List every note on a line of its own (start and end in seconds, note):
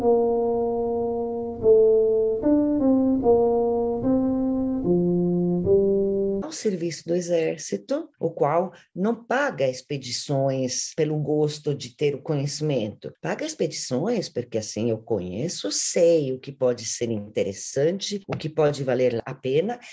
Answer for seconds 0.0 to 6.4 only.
0.00 1.60 A#3
1.61 2.41 A3
2.42 2.79 D4
2.79 3.19 C4
3.22 4.02 A#3
4.03 4.83 C4
4.84 5.64 F3
5.64 6.42 G3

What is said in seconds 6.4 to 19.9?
ao serviço do exército, o qual não paga expedições pelo gosto de ter o conhecimento. Paga expedições porque assim eu conheço, sei o que pode ser interessante, o que pode valer a pena